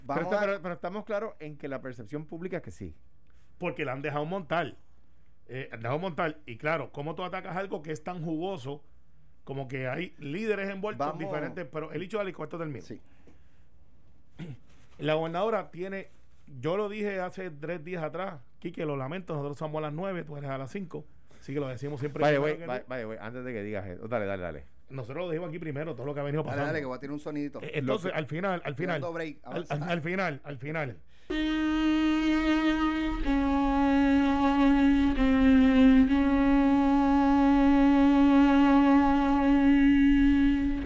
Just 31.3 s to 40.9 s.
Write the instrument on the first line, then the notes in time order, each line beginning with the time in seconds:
viola
31.30 D#4
33.24 C#4
35.16 C4
36.08 C#4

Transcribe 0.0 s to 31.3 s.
pero, estamos claros en que la percepción pública es que sí. Porque la han dejado montar. Eh, han dejado montar. Y claro, ¿cómo tú atacas algo que es tan jugoso? Como que hay líderes envueltos diferentes. Pero el hecho de esto termina. Sí. La gobernadora tiene. Yo lo dije hace tres días atrás. Quique, lo lamento. Nosotros somos a las nueve, tú eres a las cinco Así que lo decimos siempre. Vaya, güey, vaya, antes de que digas eso. Dale, dale, dale. Nosotros lo dijimos aquí primero, todo lo que ha venido pasando. Dale, dale, que voy a tener un sonidito. Eh, entonces, al final, al final. al, final, al final.